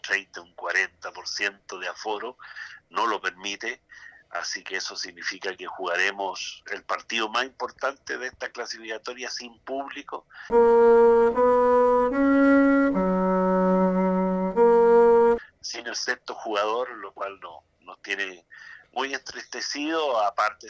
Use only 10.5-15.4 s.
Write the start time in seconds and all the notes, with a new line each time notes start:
10.50 A#3
11.34 B3
12.10 C#4
12.93 F#3
14.55 A#3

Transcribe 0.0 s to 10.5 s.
30, un 40% de aforo, no lo permite, así que eso significa que jugaremos el partido más importante de esta clasificatoria sin público,